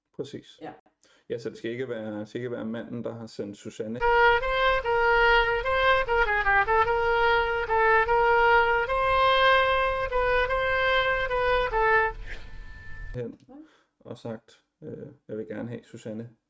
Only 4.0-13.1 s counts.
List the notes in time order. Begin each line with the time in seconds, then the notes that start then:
4.00 A#4
4.41 C5
4.83 A#4
5.64 C5
6.07 A#4
6.26 G#4
6.44 G4
6.66 A4
6.85 A#4
7.68 A4
8.06 A#4
8.87 C5
10.10 B4
10.48 C5
11.29 B4
11.71 A4